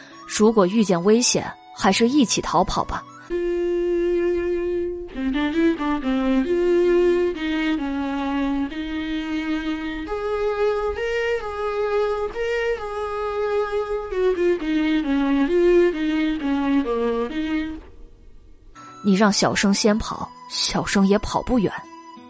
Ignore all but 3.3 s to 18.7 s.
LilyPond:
\new Staff \with { instrumentName = "viola" } { \time 4/4 \tempo 4 = 133 f'1 | c'8 d'8 e'8 d'8 c'4 f'4~ | f'4 dis'4 cis'2 | dis'2. gis'4~ |
gis'4 ais'4 gis'2 | ais'4 gis'2. | fis'8 f'8 dis'4 cis'4 f'4 | dis'4 cis'4 ais4 dis'4 | }